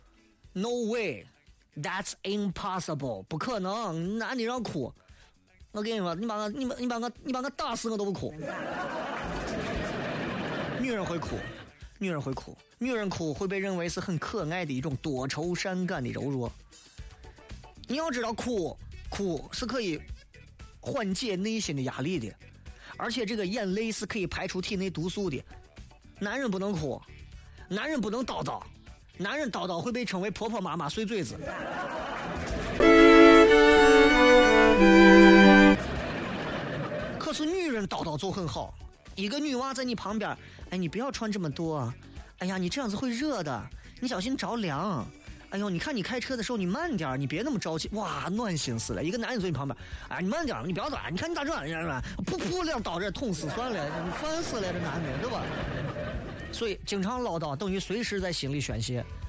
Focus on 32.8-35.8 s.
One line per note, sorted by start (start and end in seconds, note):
32.80 33.46 C#4
32.80 33.47 E4
32.80 34.10 A4
32.80 33.47 E5
33.47 33.80 D4
33.47 34.79 D4
33.47 34.78 F#5
33.80 34.10 C#4
34.10 34.43 B3
34.10 35.75 B4
34.45 34.76 A3
34.76 35.74 G3
34.76 35.42 E4
34.76 35.75 G5
35.42 35.75 D4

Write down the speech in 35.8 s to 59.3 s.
可是女人叨叨就很好，一个女娃在你旁边，哎，你不要穿这么多，哎呀，你这样子会热的，你小心着凉。哎呦，你看你开车的时候你慢点，你别那么着急。哇，暖心死了！一个男人坐你旁边，哎，你慢点，你不要打，你看你咋这样？噗噗两刀这捅死算了，你烦死了这男的，对吧？所以经常唠叨等于随时在心里宣泄，